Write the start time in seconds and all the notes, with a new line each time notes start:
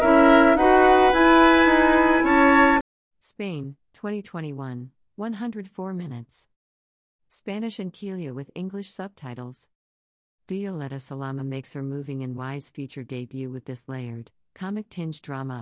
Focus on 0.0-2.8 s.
0.00 C#4 E4 A#4 E5
0.55 D#4 F#4 B4 F#5
1.12 E4 G#5
1.65 D#4
2.23 C#4 C#5 A5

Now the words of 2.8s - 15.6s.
Spain, 2021, 104 minutes. Spanish and Kelia with English subtitles. Violeta Salama makes her moving and wise feature debut with this layered, comic tinged drama